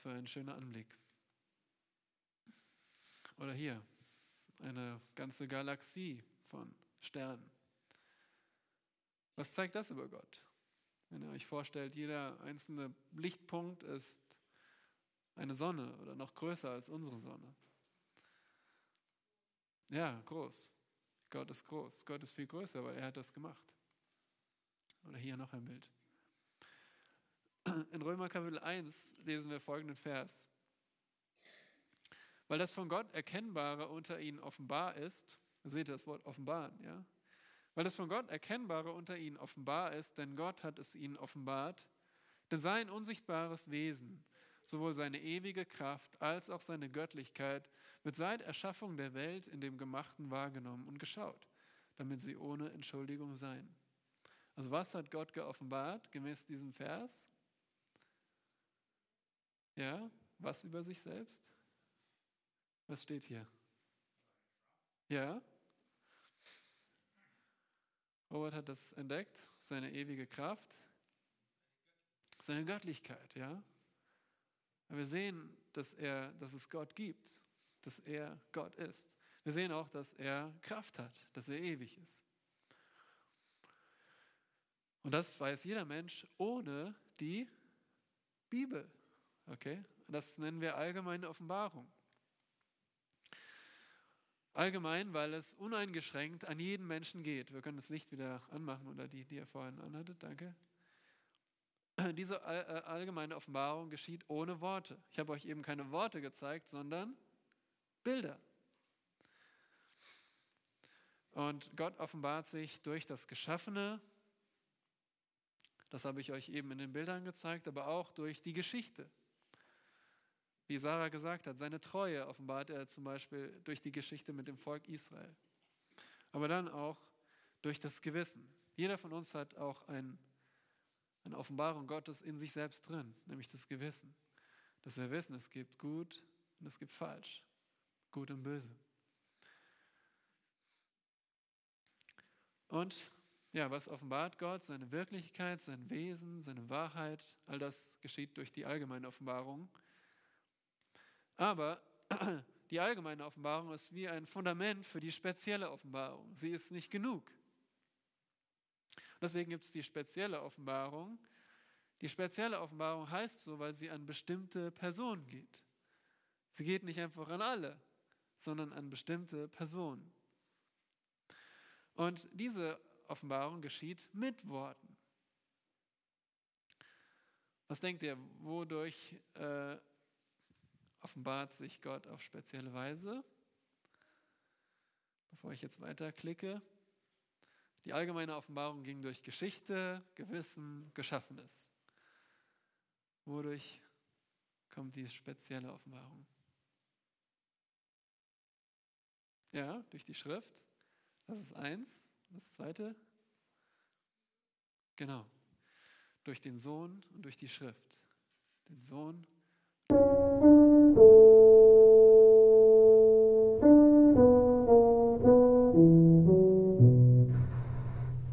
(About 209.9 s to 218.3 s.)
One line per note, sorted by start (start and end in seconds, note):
209.90 210.41 C#4
210.41 210.94 D4
210.95 213.61 A3
213.61 214.15 D4
214.15 214.67 B3
214.67 215.20 A#3
215.23 215.73 B3
215.73 216.25 E3
216.25 216.78 F#3
216.78 217.31 B2